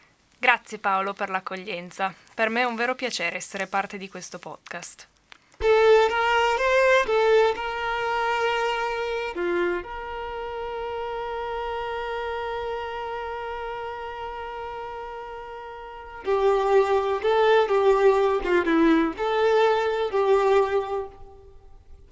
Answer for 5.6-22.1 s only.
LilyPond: \new Staff \with { instrumentName = "violin" } { \time 4/4 \tempo 4 = 124 a'4 ais'4 c''4 a'4 | ais'2.~ ais'8. f'16~ | f'8. ais'2.~ ais'16~ | ais'1~ |
ais'1~ | ais'2 g'2 | a'4 g'4. f'8 e'4 | a'2 g'2 | }